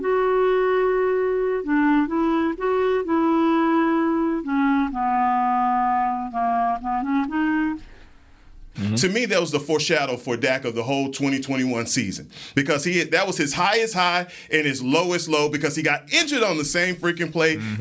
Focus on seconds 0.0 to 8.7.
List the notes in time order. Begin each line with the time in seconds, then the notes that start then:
0.00 F#4
1.63 D4
2.07 E4
2.57 F#4
3.04 E4
4.43 C#4
4.91 B3
6.31 A#3
6.81 B3
7.02 C#4
7.28 D#4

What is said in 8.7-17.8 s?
Mm-hmm. To me, that was the foreshadow for Dak of the whole 2021 season because he that was his highest high and his lowest low because he got injured on the same freaking play, mm-hmm.